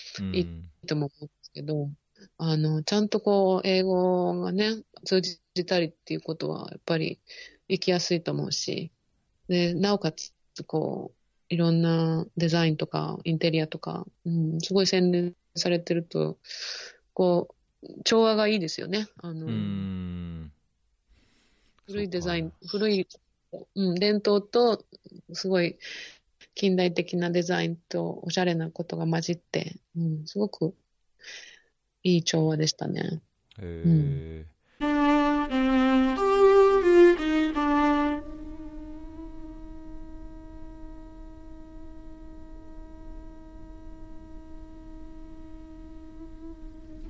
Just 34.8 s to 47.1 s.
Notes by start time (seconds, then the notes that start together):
34.80 D4
35.49 C4
36.16 G4
36.82 F4
37.18 D#4
37.55 D4
38.20 D#4